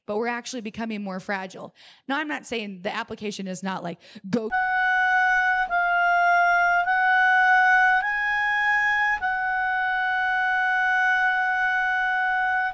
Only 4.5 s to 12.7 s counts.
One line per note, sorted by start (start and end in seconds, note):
4.50 5.68 F#5
5.68 6.85 F5
6.85 8.01 F#5
8.01 9.19 G#5
9.20 12.73 F#5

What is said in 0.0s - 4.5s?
but we're actually becoming more fragile. Now, I'm not saying the application is not like go